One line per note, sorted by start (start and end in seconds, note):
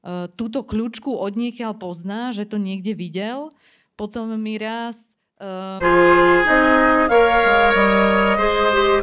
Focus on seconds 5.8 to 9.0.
5.80 6.44 F3
5.80 6.44 F4
5.80 7.09 G#4
5.80 6.44 C5
6.44 7.09 C4
6.44 7.08 D#4
6.44 7.08 D#5
7.08 7.41 A#3
7.08 8.38 A#4
7.08 8.37 C#5
7.08 7.72 F5
7.45 7.74 G#3
7.73 8.38 G3
7.73 9.02 D#5
8.37 9.02 G#3
8.37 8.70 G#4
8.37 9.02 C5
8.72 9.02 G4